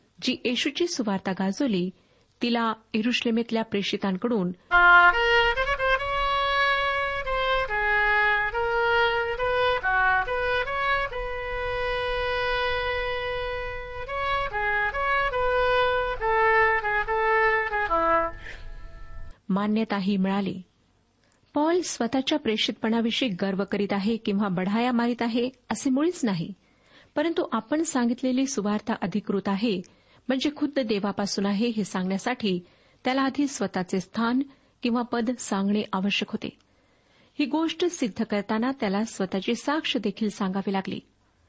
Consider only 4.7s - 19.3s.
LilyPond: \new Staff \with { instrumentName = "oboe" } { \time 4/4 \tempo 4 = 141 f'4 ais'4 c''16 cis''16 c''8 cis''4~ | cis''2 c''4 gis'4~ | gis'4 ais'2 b'4 | fis'4 b'4 cis''4 b'4~ |
b'1~ | b'2 cis''4 gis'4 | cis''4 b'2 a'4~ | a'8 gis'8 a'4. gis'8 e'4 | }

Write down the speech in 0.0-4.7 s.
जी येशूची सुवार्ता गाजवली तिला इरुश्लेमेतल्या प्रेषितांकडून